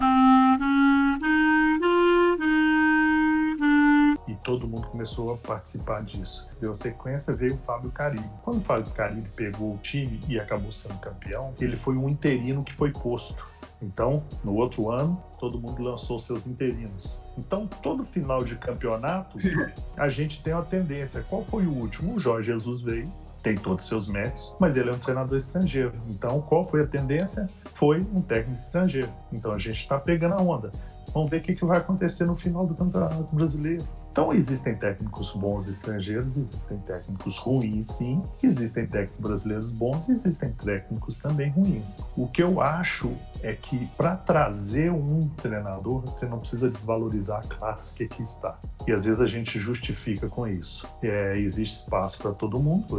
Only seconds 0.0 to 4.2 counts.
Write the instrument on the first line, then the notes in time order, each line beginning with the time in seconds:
clarinet
0.00 C4
0.58 C#4
1.20 D#4
1.79 F4
2.37 D#4
3.58 D4